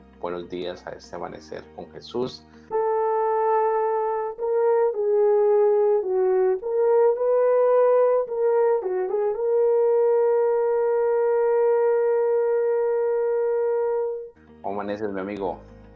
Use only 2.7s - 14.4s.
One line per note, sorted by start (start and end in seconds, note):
2.70 4.37 A4
4.38 4.93 A#4
4.93 6.02 G#4
6.02 6.58 F#4
6.62 7.16 A#4
7.16 8.27 B4
8.27 8.82 A#4
8.82 9.09 F#4
9.09 9.34 G#4
9.34 14.34 A#4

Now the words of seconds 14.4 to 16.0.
¿Cómo amaneces, mi amigo?